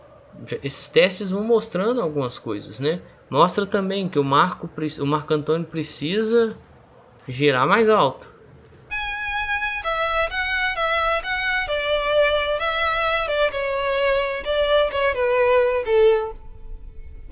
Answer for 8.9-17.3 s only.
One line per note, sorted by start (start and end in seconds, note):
8.90 9.82 G#5
9.83 10.30 E5
10.30 10.75 F#5
10.75 11.22 E5
11.23 11.67 F#5
11.67 12.59 D5
12.59 13.27 E5
13.27 13.50 D5
13.51 14.43 C#5
14.44 14.90 D5
14.91 15.14 C#5
15.14 15.84 B4
15.85 16.31 A4